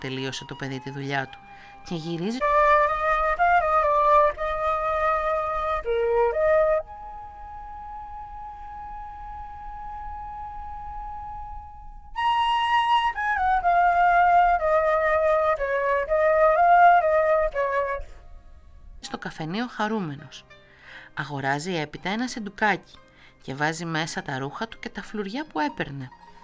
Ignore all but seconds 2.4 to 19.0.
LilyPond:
\new Staff \with { instrumentName = "flute" } { \time 4/4 \tempo 4 = 123 d''4 dis''4 f''8 dis''8 d''4 | dis''2. ais'4 | dis''4 gis''2.~ | gis''1~ |
gis''1 | ais''2 gis''8 fis''8 f''4~ | f''4 dis''2 cis''4 | dis''4 f''4 dis''4 cis''4 | }